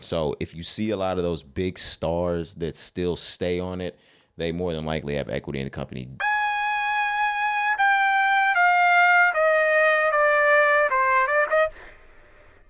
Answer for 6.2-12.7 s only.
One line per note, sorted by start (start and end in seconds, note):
6.20 7.76 G#5
7.78 8.55 G5
8.55 9.33 F5
9.33 10.11 D#5
10.11 10.89 D5
10.90 11.26 C5
11.26 11.46 D5
11.50 11.69 D#5